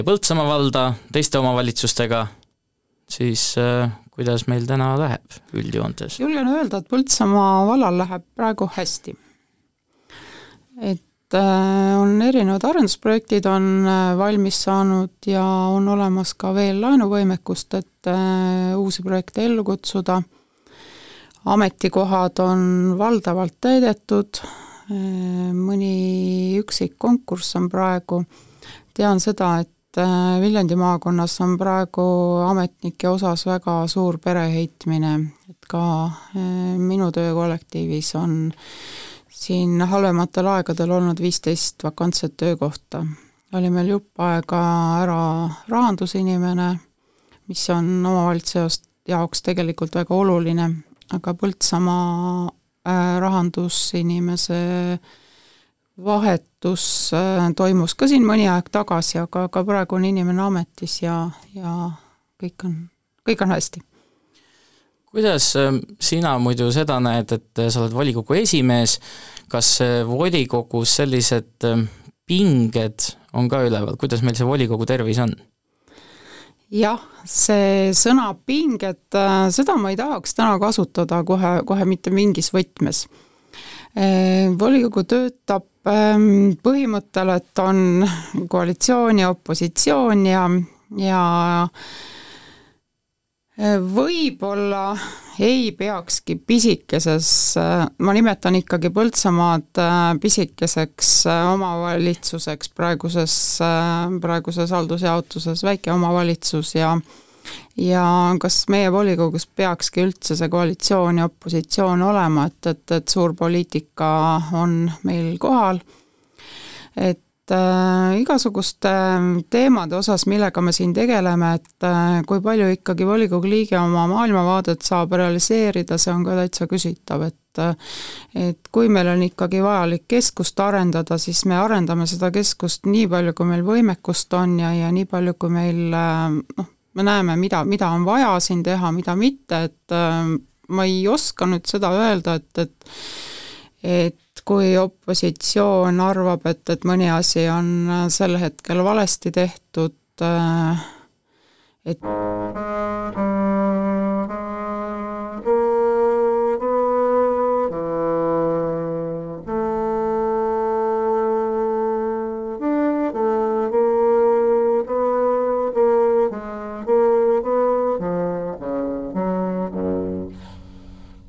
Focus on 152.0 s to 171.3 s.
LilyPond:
\new Staff \with { instrumentName = "bassoon" } { \time 4/4 \tempo 4 = 105 gis,4 gis4 g2 | gis2 ais2 | b2 e2~ | e4 a2.~ |
a2~ a8 d'4 a8~ | a8 ais2 b4. | ais4 gis4 ais4 b4 | f4 cis4 fis4 fis,4 | }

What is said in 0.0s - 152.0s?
Põltsamaa valda teiste omavalitsustega, siis kuidas meil täna läheb üldjoontes? julgen öelda, et Põltsamaa vallal läheb praegu hästi. et on erinevad arendusprojektid on äh, valmis saanud ja on olemas ka veel laenuvõimekust, et äh, uusi projekte ellu kutsuda. ametikohad on valdavalt täidetud, mõni üksik konkurss on praegu, tean seda, et Viljandi maakonnas on praegu ametnike osas väga suur pereheitmine, et ka minu töökollektiivis on siin halvematel aegadel olnud viisteist vakantset töökohta. oli meil jupp aega ära rahandusinimene, mis on omavalitsuse jaoks tegelikult väga oluline, aga Põltsamaa äh, rahandusinimese vahetus äh, toimus ka siin mõni aeg tagasi, aga, aga praegu on inimene ametis ja, ja kõik on, kõik on hästi kuidas ähm, sina muidu seda näed, et äh, sa oled volikogu esimees, kas äh, volikogus sellised ähm, pinged on ka üleval, kuidas meil see volikogu tervis on? jah, see sõna pinged, äh, seda ma ei tahaks täna kasutada kohe, kohe mitte mingis võtmes. Volikogu töötab ähm, põhimõttel, et on koalitsioon ja opositsioon ja, ja võib-olla ei peakski pisikeses, ma nimetan ikkagi Põltsamaad pisikeseks omavalitsuseks praeguses, praeguses haldusjaotuses, väike omavalitsus ja ja kas meie volikogus peakski üldse see koalitsioon ja opositsioon olema, et, et, et suur poliitika on meil kohal, et äh, igasuguste teemade osas, millega me siin tegeleme, et äh, kui palju ikkagi volikogu liige oma maailmavaadet saab realiseerida, see on ka täitsa küsitav, et äh, et kui meil on ikkagi vajalik keskust arendada, siis me arendame seda keskust nii palju, kui meil võimekust on ja, ja nii palju, kui meil äh, noh, me näeme, mida, mida on vaja siin teha, mida mitte, et äh, ma ei oska nüüd seda öelda, et, et et kui opositsioon arvab, et, et mõni asi on äh, sel hetkel valesti tehtud, äh, et